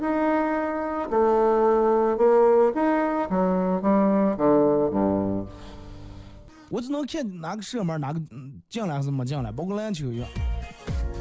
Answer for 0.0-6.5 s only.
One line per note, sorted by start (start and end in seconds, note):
0.00 1.09 D#4
1.10 2.17 A3
2.17 2.72 A#3
2.74 3.29 D#4
3.30 3.82 F#3
3.82 4.36 G3
4.37 4.90 D3
4.90 5.45 G2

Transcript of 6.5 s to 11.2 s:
我只能看哪个射门哪个进了还是没进了，包括篮球一样。